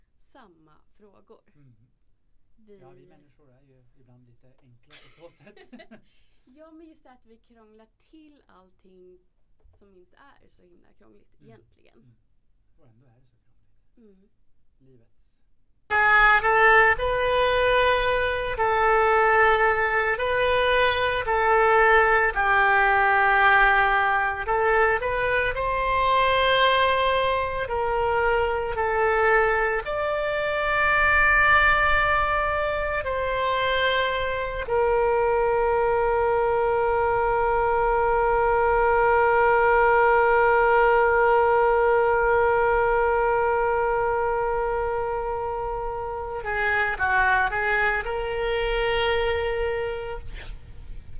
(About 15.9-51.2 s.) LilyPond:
\new Staff \with { instrumentName = "oboe" } { \time 4/4 \tempo 4 = 56 gis'8 a'8 b'4. a'4. | b'4 a'4 g'2 | a'8 b'8 c''2 ais'4 | a'4 d''2. |
c''4. ais'2~ ais'8~ | ais'1~ | ais'1~ | ais'8 gis'8 fis'8 gis'8 ais'2 | }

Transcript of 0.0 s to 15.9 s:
samma frågor. Mm. Vi... Ja, vi människor är ju ibland lite enkla på så sätt. ja, men just det att vi krånglar till allting som inte är så himla krångligt mm. egentligen. Mm. Och ändå är det så krångligt. Mm. Livets